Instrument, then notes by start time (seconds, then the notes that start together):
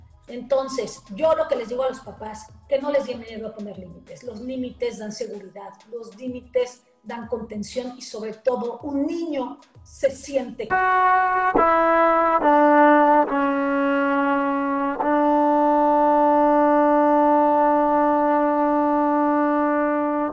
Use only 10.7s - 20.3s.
trombone
10.70 F#4
11.56 E4
12.41 D4
13.28 C#4
15.01 D4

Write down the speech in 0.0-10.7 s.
Entonces, yo lo que les digo a los papás, que no les dé miedo a poner límites. Los límites dan seguridad, los límites dan contención y sobre todo un niño se siente